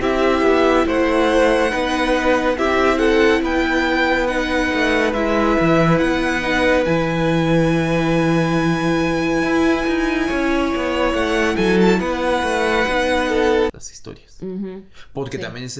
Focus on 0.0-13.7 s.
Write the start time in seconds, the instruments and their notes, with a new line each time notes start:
0.00 cello C4, viola E4, violin G4 E5
0.41 cello B3
0.86 cello A3, violin C5 F#5
1.70 cello B3, viola D#4, violin B4
2.57 cello C4, viola E4, violin G4 E5
2.98 violin A4 F#5
3.41 cello B3, violin B4 G5
4.27 viola D#4, violin F#5
4.74 cello A3
5.13 cello G#3, viola E4, violin E5
5.60 cello E3
5.98 cello B3, violin F#5
6.41 viola D#4
6.85 cello E3, viola E4, violin G#5
9.42 cello E4
9.86 cello D#4
10.26 cello C#4, violin C#5
10.75 cello B3
11.13 cello A3, violin F#5
11.56 cello F#3, violin A4 G#5
11.81 violin A5
12.00 cello B3, violin B4 F#5
12.42 cello A3
12.87 cello B3, viola D#4
13.28 violin A4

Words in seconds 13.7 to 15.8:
las historias. Porque también esa